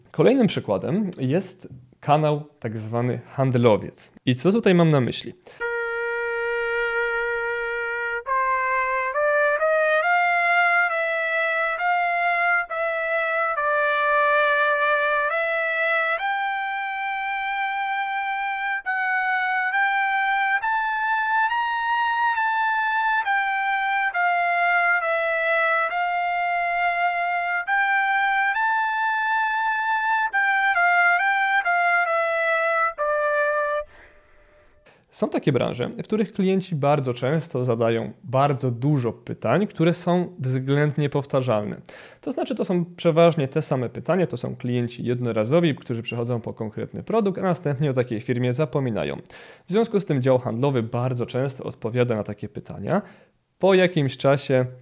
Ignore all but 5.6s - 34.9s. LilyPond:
\new Staff \with { instrumentName = "trumpet" } { \time 4/4 \tempo 4 = 68 ais'2. c''4 | d''8 dis''8 f''4 e''4 f''4 | e''4 d''2 e''4 | g''2. fis''4 |
g''4 a''4 ais''4 a''4 | g''4 f''4 e''4 f''4~ | f''4 g''4 a''2 | g''8 f''8 g''8 f''8 e''4 d''4 | }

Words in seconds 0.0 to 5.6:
Kolejnym przykładem jest kanał tak zwany handlowiec. I co tutaj mam na myśli?